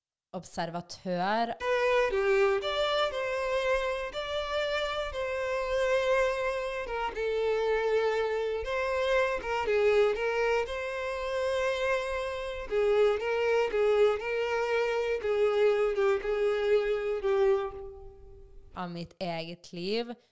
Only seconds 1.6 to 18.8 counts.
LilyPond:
\new Staff \with { instrumentName = "violin" } { \time 4/4 \tempo 4 = 119 b'4 g'4 d''4 c''4~ | c''4 d''2 c''4~ | c''2~ c''8 ais'8 a'4~ | a'2 c''4. ais'8 |
gis'4 ais'4 c''2~ | c''2 gis'4 ais'4 | gis'4 ais'2 gis'4~ | gis'8 g'8 gis'2 g'4 | }